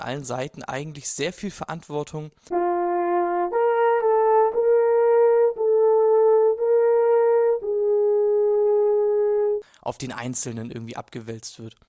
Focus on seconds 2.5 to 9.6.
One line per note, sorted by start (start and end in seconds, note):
2.50 3.51 F4
3.51 4.01 A#4
4.01 4.52 A4
4.53 5.55 A#4
5.56 6.57 A4
6.57 7.59 A#4
7.62 9.62 G#4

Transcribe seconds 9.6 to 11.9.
auf den Einzelnen irgendwie abgewälzt wird.